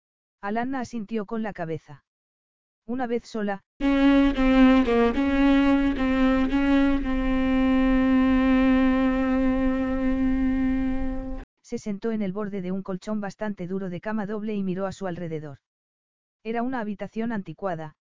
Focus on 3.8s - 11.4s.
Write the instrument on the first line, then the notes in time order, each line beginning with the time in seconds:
viola
3.80 C#4
4.35 C4
4.85 A#3
5.14 C#4
5.96 C4
6.50 C#4
7.02 C4